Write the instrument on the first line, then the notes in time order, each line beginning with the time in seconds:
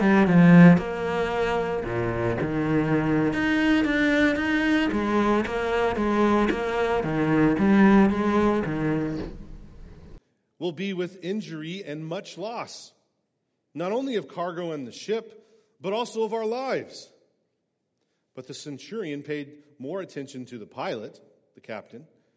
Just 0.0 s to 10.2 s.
cello
0.00 G3
0.27 F3
0.77 A#3
1.84 A#2
2.41 D#3
3.33 D#4
3.84 D4
4.35 D#4
4.92 G#3
5.45 A#3
5.95 G#3
6.50 A#3
7.03 D#3
7.58 G3
8.10 G#3
8.65 D#3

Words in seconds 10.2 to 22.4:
will be with injury and much loss, not only of cargo and the ship, but also of our lives. But the centurion paid more attention to the pilot, the captain,